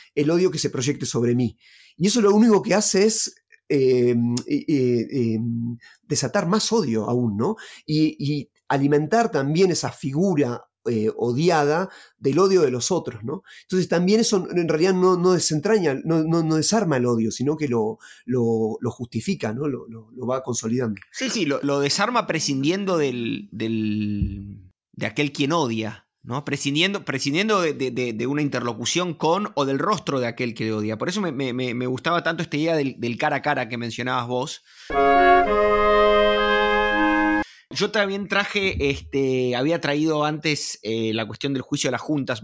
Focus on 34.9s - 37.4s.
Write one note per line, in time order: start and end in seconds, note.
34.90 35.44 C#3
34.90 35.14 G#4
34.90 35.44 C#5
34.90 35.45 F5
35.14 35.41 F#4
35.44 37.43 G#3
35.44 36.91 G#4
35.44 37.43 C5
35.44 36.37 D#5
36.37 37.43 G#5
36.91 37.43 D#4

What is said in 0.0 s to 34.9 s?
el odio que se proyecte sobre mí. Y eso lo único que hace es em, em, desatar más odio aún, ¿no? Y, y alimentar también esa figura eh, odiada del odio de los otros, ¿no? Entonces también eso en realidad no, desentraña, no, desarma el odio, sino que lo, justifica, ¿no? Lo, va consolidando. Sí, sí, lo, desarma prescindiendo del, de aquel quien odia, ¿no? Prescindiendo, prescindiendo de, una interlocución con o del rostro de aquel que odia. Por eso me, gustaba tanto esta idea del, cara a cara que mencionabas vos,